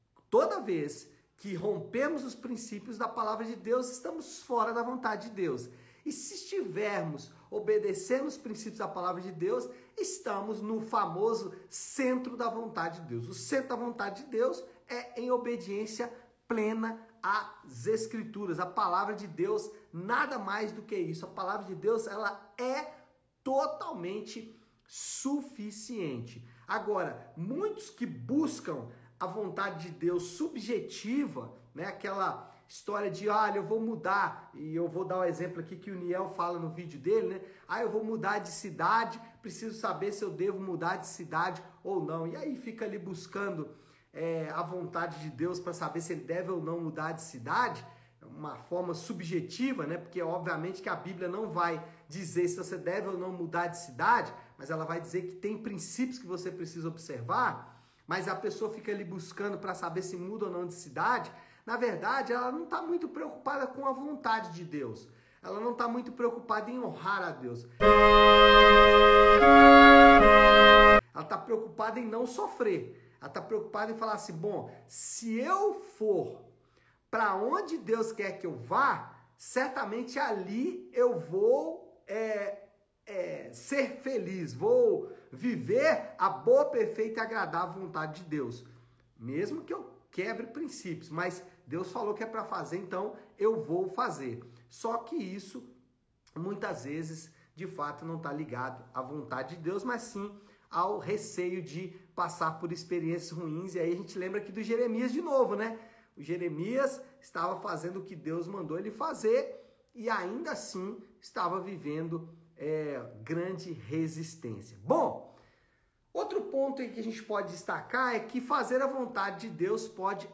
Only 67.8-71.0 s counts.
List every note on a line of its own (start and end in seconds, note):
67.80 69.40 G#3
67.80 70.99 G#4
67.80 69.41 C5
67.80 69.39 D#5
69.39 70.19 C#4
69.39 70.21 C#5
69.39 70.19 F5
70.19 70.99 G#3
70.19 70.99 C5
70.19 70.99 D#5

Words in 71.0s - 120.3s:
Ela está preocupada em não sofrer. Ela está preocupada em falar assim: bom, se eu for para onde Deus quer que eu vá, certamente ali eu vou é, é, ser feliz, vou viver a boa, perfeita e agradável vontade de Deus. Mesmo que eu quebre princípios, mas Deus falou que é para fazer, então eu vou fazer. Só que isso muitas vezes de fato não está ligado à vontade de Deus, mas sim ao receio de passar por experiências ruins. E aí a gente lembra aqui do Jeremias de novo, né? O Jeremias estava fazendo o que Deus mandou ele fazer e ainda assim estava vivendo é, grande resistência. Bom, Outro ponto que a gente pode destacar é que fazer a vontade de Deus pode